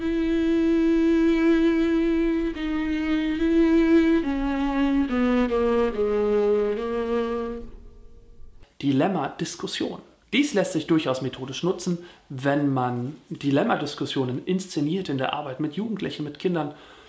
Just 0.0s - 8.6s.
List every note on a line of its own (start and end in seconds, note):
0.00 2.54 E4
2.55 3.39 D#4
3.39 4.23 E4
4.23 5.07 C#4
5.09 5.49 B3
5.49 5.91 A#3
5.94 6.77 G#3
6.77 7.61 A#3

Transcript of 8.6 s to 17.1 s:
Dilemma-Diskussion. Dies lässt sich durchaus methodisch nutzen, wenn man Dilemmadiskussionen inszeniert in der Arbeit mit Jugendlichen, mit Kindern